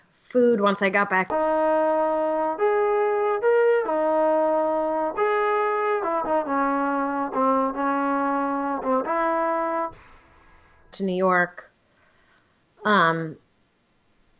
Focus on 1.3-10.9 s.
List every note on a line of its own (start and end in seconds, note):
1.30 2.58 D#4
2.58 3.42 G#4
3.42 3.84 A#4
3.84 5.14 D#4
5.16 6.03 G#4
6.03 6.24 E4
6.25 6.45 D#4
6.45 7.32 C#4
7.34 7.74 C4
7.74 8.81 C#4
8.82 9.04 C4
9.05 9.91 E4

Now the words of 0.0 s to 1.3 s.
food once I got back